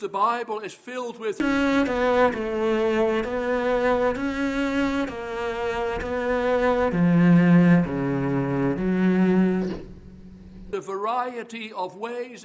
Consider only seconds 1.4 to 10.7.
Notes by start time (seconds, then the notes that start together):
1.40 C#4
1.86 B3
2.33 A3
3.24 B3
4.15 C#4
5.08 A#3
6.01 B3
6.92 F3
7.85 C#3
8.77 F#3